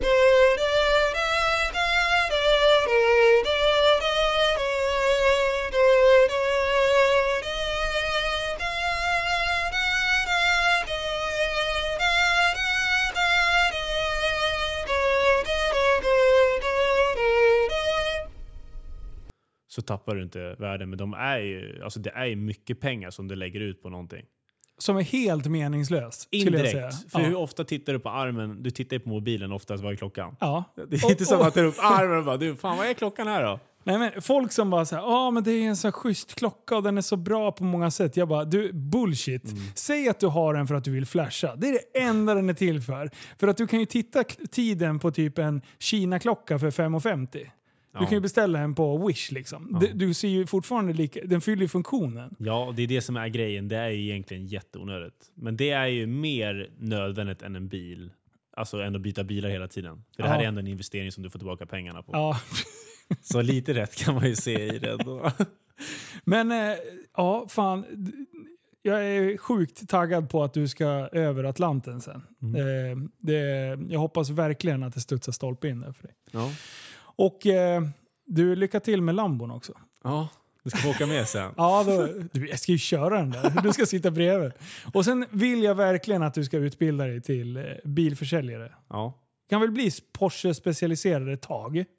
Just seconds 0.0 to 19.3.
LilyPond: \new Staff \with { instrumentName = "violin" } { \time 4/4 \tempo 4 = 105 c''4 d''4 e''4 f''4 | d''4 ais'4 d''4 dis''4 | cis''2 c''4 cis''4~ | cis''4 dis''2 f''4~ |
f''4 fis''4 f''4 dis''4~ | dis''4 f''4 fis''4 f''4 | dis''2 cis''4 dis''8 cis''8 | c''4 cis''4 ais'4 dis''4 | }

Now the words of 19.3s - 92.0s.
så tappar du inte värde. Men de är ju, alltså det är ju mycket pengar som du lägger ut på någonting. Som är helt meningslös. skulle jag säga. Indirekt. För hur Ja. ofta tittar du på armen? Du tittar ju på mobilen oftast, vad är klockan? Ja. Det är Och- inte som och- att du tar upp armen och bara du, fan vad är klockan här då? Nej, men folk som bara säger ja men det är en så schysst klocka och den är så bra på många sätt. Jag bara, du bullshit. Mm. Säg att du har den för att du vill flasha. Det är det enda den är till för. För att du kan ju titta tiden på typ en Kina-klocka för 5,50. Du Ja. kan ju beställa en på Wish liksom. Du, du ser ju fortfarande lika, den fyller ju funktionen. Ja, det är det som är grejen. Det är ju egentligen jätteonödigt. Men det är ju mer nödvändigt än en bil. Alltså än att byta bilar hela tiden. För det här Ja. är ändå en investering som du får tillbaka pengarna på. Ja. Så lite rätt kan man ju se i det ändå. Men eh, ja, fan. Jag är sjukt taggad på att du ska över Atlanten sen. Mm. Eh, det, jag hoppas verkligen att det studsar stolpe in där för dig. Ja. Och eh, du, lycka till med lambon också. ja, du ska få åka med sen. Ja, då, du, jag ska ju köra den där. Du ska sitta bredvid. Och sen vill jag verkligen att du ska utbilda dig till eh, bilförsäljare. Ja. Kan väl bli Porsche-specialiserad ett tag.